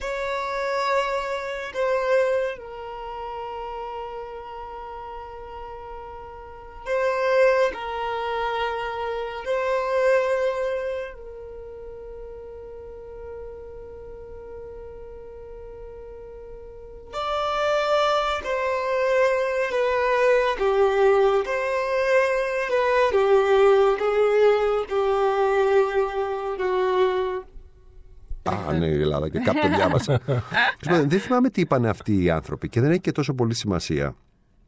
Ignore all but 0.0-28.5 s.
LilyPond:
\new Staff \with { instrumentName = "violin" } { \time 4/4 \tempo 4 = 70 cis''2 c''4 ais'4~ | ais'1 | c''4 ais'2 c''4~ | c''4 ais'2.~ |
ais'1 | d''4. c''4. b'4 | g'4 c''4. b'8 g'4 | gis'4 g'2 fis'4 | }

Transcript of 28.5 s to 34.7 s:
Α, ναι, η Ελλάδα. Και κάπου το διάβασα. δεν θυμάμαι τι είπαν αυτοί οι άνθρωποι και δεν έχει και τόσο πολύ σημασία.